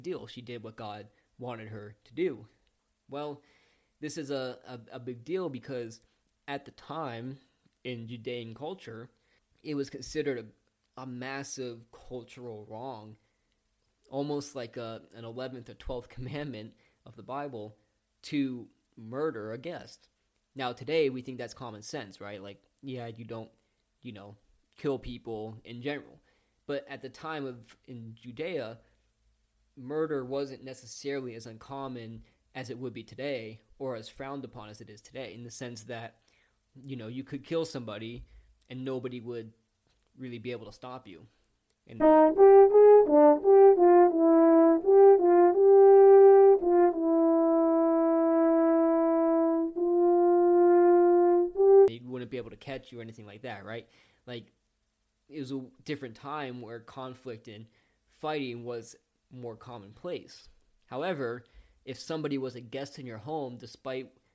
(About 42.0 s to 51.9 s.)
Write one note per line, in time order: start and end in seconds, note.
42.00 42.35 D#4
42.35 42.70 G4
42.70 43.05 G#4
43.06 43.41 D4
43.42 43.76 G4
43.76 44.10 F4
44.10 44.80 E4
44.83 45.18 G4
45.18 45.53 F4
45.53 46.59 G4
46.61 46.92 F4
46.92 49.74 E4
49.76 51.52 F4
51.55 51.88 G4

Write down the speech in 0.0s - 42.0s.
deal? She did what God wanted her to do. Well, this is a, a, a big deal because at the time in Judean culture, it was considered a, a massive cultural wrong, almost like a, an 11th or 12th commandment of the Bible to murder a guest. Now, today, we think that's common sense, right? Like, yeah, you don't, you know, kill people in general. But at the time of in Judea, murder wasn't necessarily as uncommon as it would be today or as frowned upon as it is today in the sense that you know you could kill somebody and nobody would really be able to stop you and